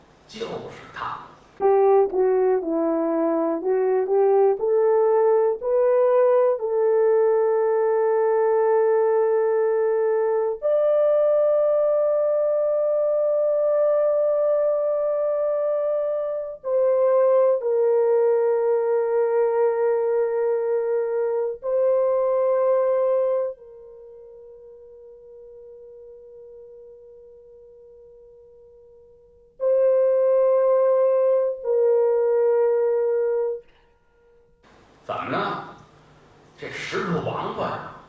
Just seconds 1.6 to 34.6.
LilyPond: \new Staff \with { instrumentName = "horn" } { \time 4/4 \tempo 4 = 60 g'8 fis'8 e'4 fis'8 g'8 a'4 | b'4 a'2.~ | a'4 d''2.~ | d''2. c''4 |
ais'1 | c''2 ais'2~ | ais'1 | c''2 ais'2 | }